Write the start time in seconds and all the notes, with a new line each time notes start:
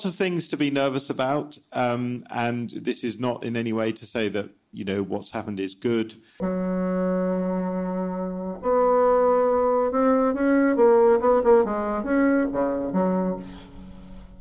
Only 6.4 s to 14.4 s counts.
6.40 F#3
8.62 B3
9.91 C4
10.34 C#4
10.76 A#3
11.20 B3
11.43 A#3
11.64 G#3
12.03 C#4
12.52 C#3
12.92 F#3